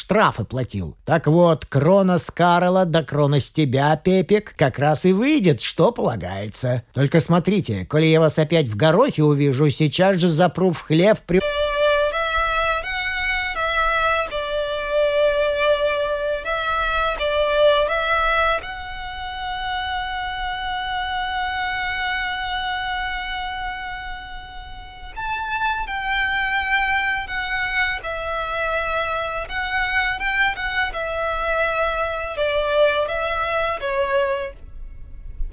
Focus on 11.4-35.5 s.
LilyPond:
\new Staff \with { instrumentName = "violin" } { \time 4/4 \tempo 4 = 83 d''4 e''4 fis''4 e''4 | d''2. e''4 | d''4 e''4 fis''2~ | fis''1~ |
fis''2. a''4 | g''2 fis''4 e''4~ | e''4 fis''4 g''8 fis''8 e''4~ | e''4 d''4 e''4 cis''4 | }